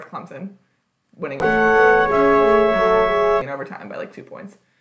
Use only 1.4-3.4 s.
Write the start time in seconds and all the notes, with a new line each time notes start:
1.40 A3 A4 C#5 F#5
1.75 B3
2.05 G#4 E5
2.11 C#4
2.42 A3
2.72 F#3 A4
3.08 G#4